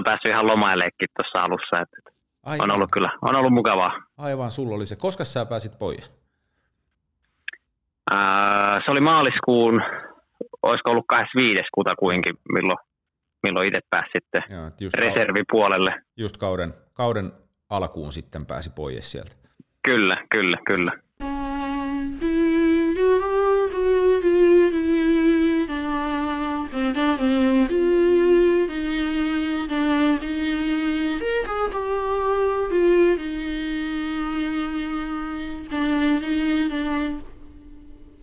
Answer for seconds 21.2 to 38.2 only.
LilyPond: \new Staff \with { instrumentName = "viola" } { \time 4/4 \tempo 4 = 120 cis'2 e'4. fis'8 | g'4 fis'4 f'4 e'4~ | e'4 d'2 c'8 d'8 | c'4 f'2 dis'4~ |
dis'4 d'4 dis'2 | ais'8 gis'8 g'2 f'4 | dis'1~ | dis'4 d'4 dis'4 d'4 | }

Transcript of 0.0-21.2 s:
on päässyt ihan lomailleekin tuossa alussa. Että, Aivan. On ollut kyllä, on ollut mukavaa. Aivan, sulla oli se. Koska sä pääsit pois? Ää, se oli maaliskuun, olisiko ollut 25. kutakuinkin, milloin, milloin itse pääsi sitten Joo, just reservipuolelle. Just kauden, kauden alkuun sitten pääsi pois sieltä. Kyllä, kyllä, kyllä.